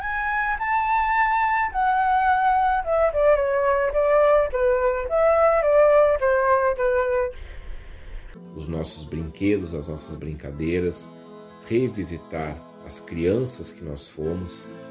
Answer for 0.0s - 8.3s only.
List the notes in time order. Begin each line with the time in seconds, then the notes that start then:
0.00 G#5
0.59 A5
1.71 F#5
2.84 E5
3.12 D5
3.35 C#5
3.93 D5
4.52 B4
5.09 E5
5.62 D5
6.20 C5
6.76 B4